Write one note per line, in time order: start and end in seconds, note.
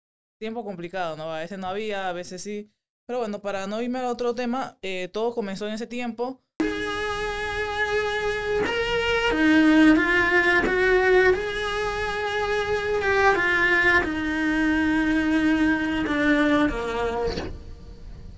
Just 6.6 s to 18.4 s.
6.60 8.62 G#4
8.66 9.31 A#4
9.31 9.96 D#4
9.96 10.63 F4
10.66 11.33 F#4
11.33 13.01 G#4
13.01 13.35 G4
13.35 14.02 F4
14.03 16.05 D#4
16.06 16.69 D4
16.69 17.36 A#3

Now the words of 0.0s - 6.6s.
tiempo complicado, ¿no? A veces no había, a veces sí. Pero bueno, para no irme al otro tema, eh, todo comenzó en ese tiempo.